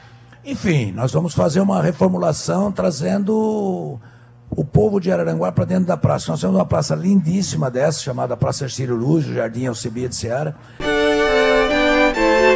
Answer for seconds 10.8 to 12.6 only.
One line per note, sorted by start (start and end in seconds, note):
10.80 11.26 D4
10.80 11.69 A4
10.80 12.11 D5
10.80 11.69 F#5
11.26 11.70 C4
11.69 12.14 B3
11.69 12.12 D4
11.69 12.13 G5
12.13 12.56 A3
12.13 12.35 E4
12.13 12.56 C5
12.13 12.56 A5
12.35 12.56 F#4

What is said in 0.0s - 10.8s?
Enfim, nós vamos fazer uma reformulação trazendo o povo de Araranguá para dentro da praça. Nós temos uma praça lindíssima dessa, chamada Praça Ercílio Luz, o Jardim Alcibia de Seara,